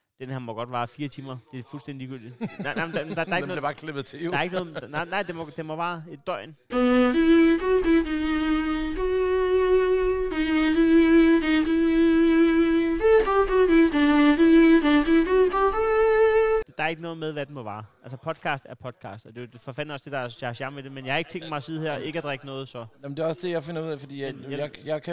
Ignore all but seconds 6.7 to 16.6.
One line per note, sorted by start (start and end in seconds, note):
6.72 7.14 B3
7.14 7.59 E4
7.60 7.82 F#4
7.84 8.04 E4
8.04 8.94 D#4
8.96 10.31 F#4
10.31 10.75 D#4
10.75 11.41 E4
11.41 11.64 D#4
11.65 13.00 E4
13.00 13.22 A4
13.25 13.48 G4
13.48 13.68 F#4
13.68 13.91 E4
13.92 14.37 D4
14.37 14.81 E4
14.81 15.04 D4
15.05 15.25 E4
15.25 15.48 F#4
15.52 15.72 G4
15.72 16.62 A4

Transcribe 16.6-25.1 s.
Der er ikke noget med, hvad den må vare. Altså podcast er podcast, og det er jo for fanden også det, der er charme med det. Men jeg har ikke tænkt mig at sidde her, ikke at drikke noget, så. Jamen, det er også det, jeg finder ud af, fordi jeg, jeg- jeg, jeg kan